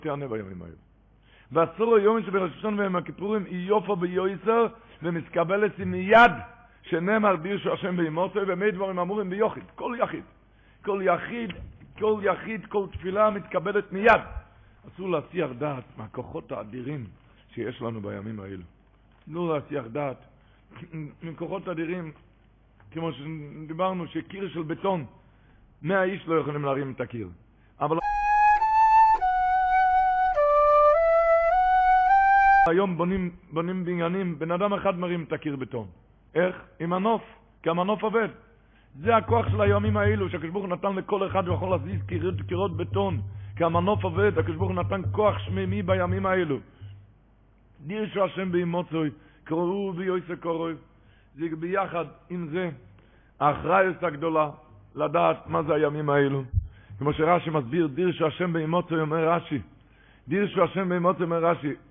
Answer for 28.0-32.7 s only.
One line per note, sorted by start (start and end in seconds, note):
28.00 28.58 G#5
28.59 29.17 A5
29.19 30.35 F#5
30.35 30.93 D5
30.93 31.50 E5
31.50 32.08 F#5
32.08 32.66 G5